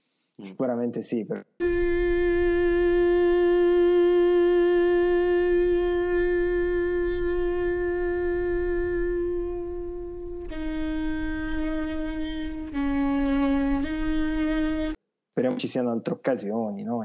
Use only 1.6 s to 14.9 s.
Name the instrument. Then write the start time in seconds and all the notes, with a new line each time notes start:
viola
1.60 F4
10.50 D#4
12.73 C#4
13.83 D#4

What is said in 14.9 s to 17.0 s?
speriamo ci siano altre occasioni no?